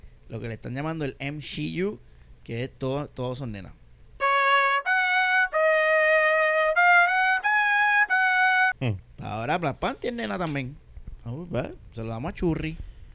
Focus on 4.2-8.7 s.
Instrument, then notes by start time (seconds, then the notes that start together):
trumpet
4.20 C#5
4.85 F#5
5.52 D#5
6.75 F5
7.07 F#5
7.43 G#5
8.08 F#5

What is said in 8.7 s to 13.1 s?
Ahora Black Panther es nena también. Ah, pues, Se lo damos a Churri.